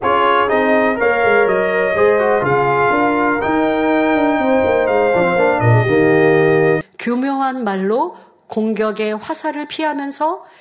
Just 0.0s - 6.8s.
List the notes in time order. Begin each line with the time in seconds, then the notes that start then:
0.02 C#4 F4 G#4 C#5
0.48 C4 D#4 D#5
0.95 A#3 A#4 C#5 F5
1.24 G#3
1.46 F#3 D#5
1.95 G#3 G#4 C5
2.19 F#4
2.40 C#3 F4 G#4 F5
2.89 D4 A#4
3.41 D#4 G5
4.14 D4
4.37 C4 C5
4.64 A#3
4.86 G#3 F5
5.14 F3 D4
5.22 C4
5.35 A#3 D4
5.60 A#2 A#4 D#5
5.72 G#4
5.82 D#3 A#3 G4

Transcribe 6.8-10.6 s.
교묘한 말로 공격의 화살을 피하면서